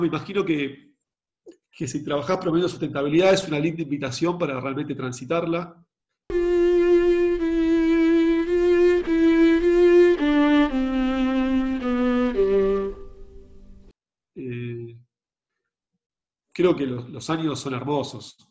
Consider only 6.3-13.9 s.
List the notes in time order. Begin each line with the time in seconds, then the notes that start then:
6.30 F4
7.39 E4
8.46 F4
9.06 E4
9.61 F4
10.19 D4
10.69 C4
11.81 B3
12.34 G3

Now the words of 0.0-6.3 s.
Me imagino que, si trabajás promoviendo sustentabilidad es una linda invitación para realmente transitarla.